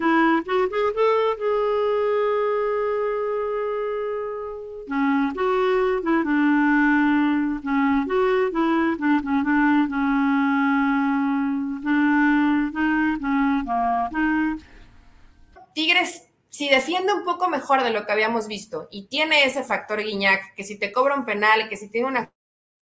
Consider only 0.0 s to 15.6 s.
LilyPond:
\new Staff \with { instrumentName = "clarinet" } { \time 4/4 \tempo 4 = 132 e'4 fis'8 gis'8 a'4 gis'4~ | gis'1~ | gis'2~ gis'8. cis'4 fis'16~ | fis'4~ fis'16 e'8 d'2~ d'16~ |
d'8. cis'4 fis'4 e'4 d'16~ | d'16 cis'8 d'4 cis'2~ cis'16~ | cis'2 d'2 | dis'4 cis'4 ais4 dis'4 | }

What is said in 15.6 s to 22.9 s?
Tigres, si defiende un poco mejor de lo que habíamos visto y tiene ese factor Guiñac, que si te cobra un penal, que si tiene una